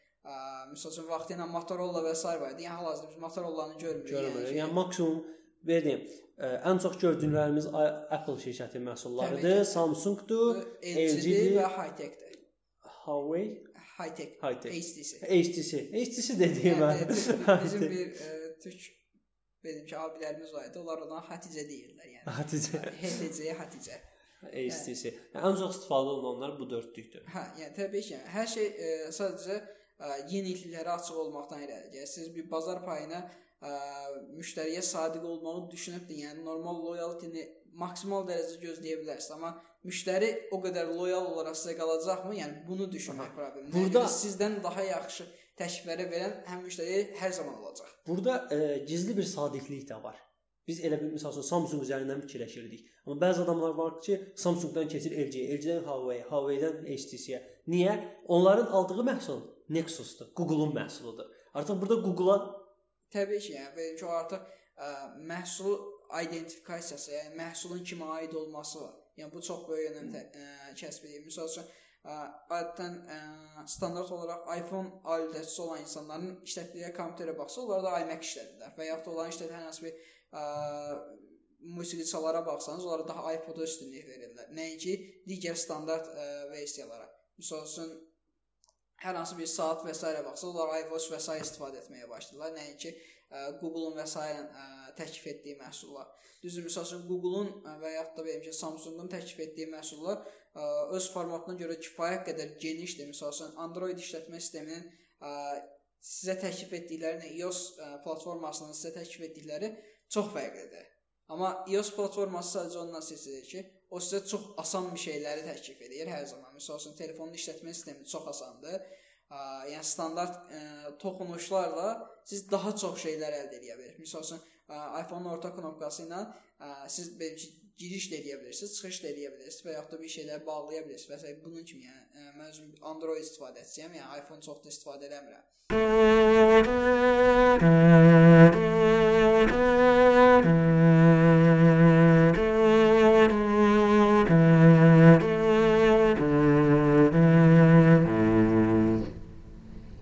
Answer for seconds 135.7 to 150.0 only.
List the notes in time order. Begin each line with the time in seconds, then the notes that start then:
135.70 A3
136.64 B3
137.60 E3
138.53 A3
139.50 B3
140.43 E3
142.35 A3
143.30 G#3
144.28 E3
145.21 A3
146.18 D3
147.12 E3
148.05 A2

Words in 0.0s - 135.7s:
Ə, Məsəl üçün vaxtı ilə Motorola və s. var idi. Yəni hal-hazırda biz Motorolanı görmürük. Görmürük. ki, Yəni maksimum verdim. Ən çox gördüklərimiz Apple şirkəti Təbii məhsullarıdır. Samsungdur, LG-dir və Hightech-dir. Huawei, Hightech, Hightech. HTC. HTC. HTC dediyim Yəni, mən. bizim bir ə, türk benim ki abilərimiz var idi. Onlar ona Hatice deyirlər yəni. Hatice. HTC-yə Hatice. HTC. Yəni, ən çox istifadə olunanlar bu dördlükdür. Hə, yəni təbii ki, hər şey e, sadəcə e, yeniliklərə açıq olmaqdan irəli gəlir. Siz bir bazar payına ə, müştəriyə sadiq olmağı düşünüb də, yəni normal loyaltini maksimal dərəcədə gözləyə bilərsiniz, amma müştəri o qədər loyal olaraq sizə qalacaqmı? Yəni bunu düşünmək problemdir. Burada- Yəni, sizdən daha yaxşı təklifləri verən həm müştəri hər zaman olacaq. Burada e, gizli bir sadiqlik də var. Biz elə bir məsəl üçün Samsung üzərindən fikirləşirdik. Amma bəzi adamlar var ki, Samsungdan keçir LG-yə, LG-dən Huawei, Huawei-dən HTC-yə. Niyə? Onların aldığı məhsul Nexus-dur, Google-un məhsuludur. Artıq burada Google-a Təbii ki, yəni ki, artıq ə, məhsul identifikasiyası, yəni məhsulun kimə aid olması var. Yəni bu çox böyük önəm kəsb edir. Məsəl üçün ə, adətən ə, standart olaraq iPhone ailəsi olan insanların işlətdiyi kompüterə baxsa, onlar da iMac işlədirlər və yaxud da onların işlətdiyi hər hansı bir ə, musiqiçilara baxsanız, onlara daha iPod-a üstünlük verirlər. Nəinki digər standart ə, versiyalara. Məsəl üçün hər hansı bir saat və s. baxsa, onlar iWatch və s. istifadə etməyə başladılar. Nəinki Google-un və s. təklif etdiyi məhsullar. Düzdür, məsəl üçün Google-un və yaxud da belə ki, Samsung-un təklif etdiyi məhsullar ə, öz formatına görə kifayət qədər genişdir. Məsəl üçün Android işlətmə sisteminin ə, sizə təklif etdikləri iOS ə, platformasının sizə təklif etdikləri çox fərqlidir. Amma iOS platforması sadəcə ondan seçilir ki, o sizə çox asan bir şeyləri təklif edir hər zaman. Məsəl üçün telefonun işlətmə sistemi çox asandır. Yəni standart ə, toxunuşlarla siz daha çox şeylər əldə edə bilirsiniz. Məsəl üçün ə, iPhone-un orta knopkası ilə ə, siz belə giriş də edə bilirsiniz, çıxış da edə bilirsiniz və yaxud da bir şeyləri bağlaya bilirsiniz. Məsələn, bunun kimi yəni ə, mən özüm Android istifadəçisiyəm, yəni iPhone çox da istifadə eləmirəm.